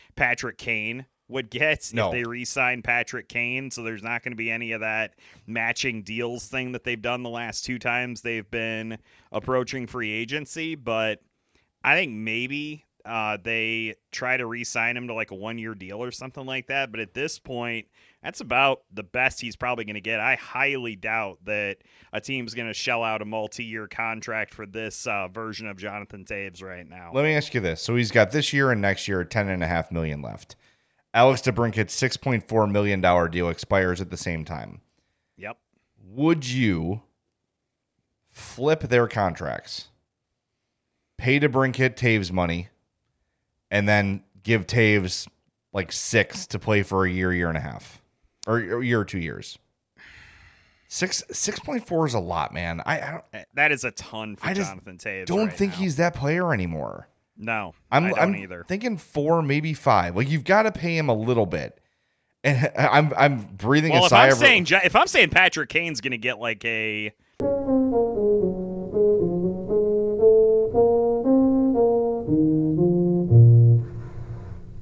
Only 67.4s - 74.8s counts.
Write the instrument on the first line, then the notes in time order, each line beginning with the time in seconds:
tuba
67.40 C#4
67.66 C4
67.91 A#3
68.15 G#3
68.39 F#3
68.92 G#3
69.20 F3
69.42 F#3
69.68 G#3
70.18 A3
70.74 A#3
71.23 C4
71.74 A#3
72.27 D#3
72.76 F3
73.29 A#2